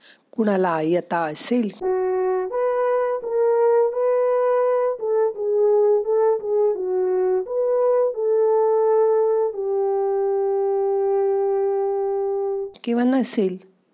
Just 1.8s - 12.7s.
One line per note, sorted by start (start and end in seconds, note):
1.81 2.50 F#4
2.50 3.21 B4
3.22 3.92 A#4
3.92 4.98 B4
4.99 5.34 A4
5.34 6.04 G#4
6.04 6.39 A4
6.40 6.74 G#4
6.74 7.45 F#4
7.45 8.14 B4
8.14 9.53 A4
9.53 12.71 G4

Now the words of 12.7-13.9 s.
किंवा नसेल